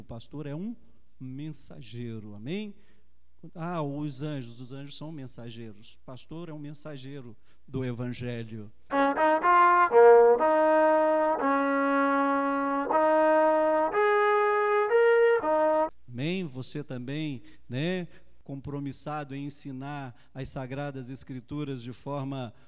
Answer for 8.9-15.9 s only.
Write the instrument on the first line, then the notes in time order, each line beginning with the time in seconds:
trombone
8.91 C#4
9.16 D#4
9.42 F4
9.90 A#3
10.38 D#4
11.39 C#4
12.92 D#4
13.92 G#4
14.89 A#4
15.42 D#4